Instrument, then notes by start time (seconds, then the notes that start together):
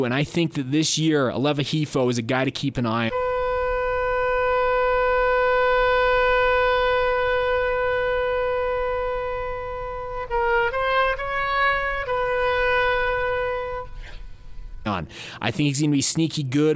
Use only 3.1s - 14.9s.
oboe
3.10 B4
10.29 A#4
10.71 C5
11.17 C#5
12.06 B4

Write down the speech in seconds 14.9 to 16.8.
on. I think he's going to be sneaky good.